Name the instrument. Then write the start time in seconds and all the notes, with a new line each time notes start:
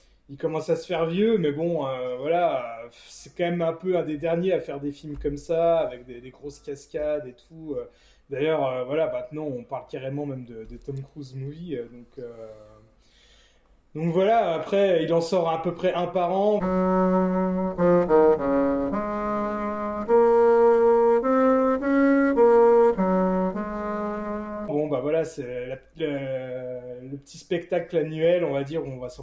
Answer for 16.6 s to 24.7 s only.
bassoon
16.60 F#3
17.77 F3
18.07 D#3
18.37 C#3
18.91 G#3
20.07 A#3
21.21 C4
21.80 C#4
22.35 A#3
22.96 F#3
23.53 G#3